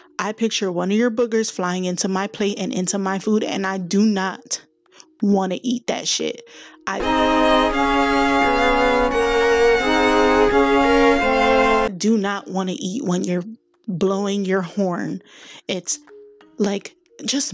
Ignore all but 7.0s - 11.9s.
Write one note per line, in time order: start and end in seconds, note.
7.00 7.71 C4
7.00 7.72 D#4
7.00 9.09 G#4
7.00 7.72 D#5
7.71 8.40 C#4
7.71 9.81 C#4
7.71 9.10 F5
8.44 9.11 B3
9.10 9.79 A#3
9.10 9.81 A#4
9.10 10.50 F#5
9.79 10.49 C4
9.79 10.48 D#4
9.79 10.83 G#4
10.48 11.18 C#4
10.48 11.21 C#4
10.48 11.88 F5
10.83 11.18 A#4
11.20 11.88 A3
11.20 11.88 C4
11.20 11.88 C5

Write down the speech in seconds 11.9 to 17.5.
do not want to eat when you're blowing your horn. It's like just